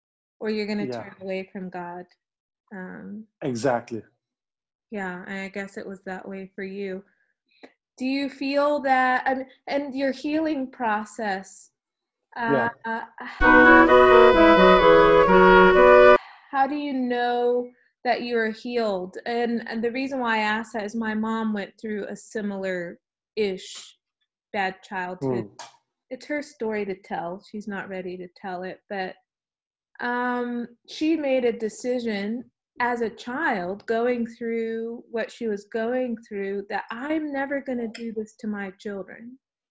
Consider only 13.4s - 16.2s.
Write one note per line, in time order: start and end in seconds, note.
13.40 13.87 B2
13.40 13.64 D#4
13.40 13.85 F#4
13.40 13.64 B4
13.64 13.87 E4
13.64 13.86 C#5
13.86 14.10 B3
13.86 14.33 F#4
13.86 15.26 B4
13.86 14.33 D#5
14.10 14.33 A#3
14.33 14.56 G#3
14.33 14.56 E4
14.33 14.57 E5
14.56 14.79 F#3
14.56 14.80 F#4
14.56 14.79 D#5
14.79 15.26 E3
14.79 15.26 G#4
14.79 15.72 C#5
15.27 15.73 F#3
15.27 16.16 F#4
15.27 15.73 A#4
15.74 16.16 B3
15.74 16.16 B4
15.74 16.16 D5